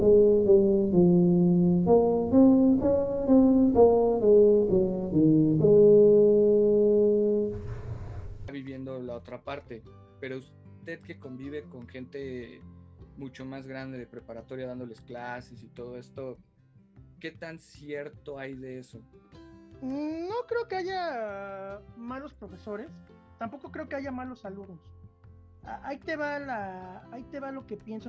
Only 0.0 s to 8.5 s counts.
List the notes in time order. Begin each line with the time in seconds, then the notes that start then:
0.00 G#3
0.45 G3
0.92 F3
1.86 A#3
2.31 C4
2.80 C#4
3.26 C4
3.75 A#3
4.20 G#3
4.70 F#3
5.11 D#3
5.60 G#3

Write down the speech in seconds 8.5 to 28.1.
viviendo la otra parte pero usted que convive con gente mucho más grande de preparatoria dándoles clases y todo esto, ¿qué tan cierto hay de eso? No creo que haya malos profesores, tampoco creo que haya malos alumnos. Ahí te va la, ahí te va lo que pienso